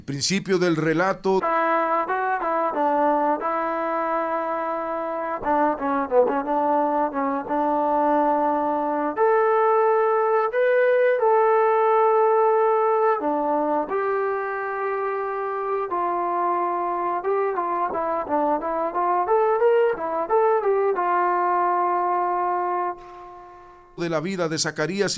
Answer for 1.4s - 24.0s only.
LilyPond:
\new Staff \with { instrumentName = "trombone" } { \time 4/4 \tempo 4 = 89 e'4 fis'8 e'8 d'4 e'4~ | e'2 d'8 cis'8 b16 cis'16 d'8~ | d'8 cis'8 d'2~ d'8 a'8~ | a'4. b'4 a'4.~ |
a'4. d'4 g'4.~ | g'4. f'2 g'8 | f'8 e'8 d'8 e'8 f'8 a'8 ais'8 e'8 | a'8 g'8 f'2. | }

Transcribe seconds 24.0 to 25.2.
de la vida de Zacarías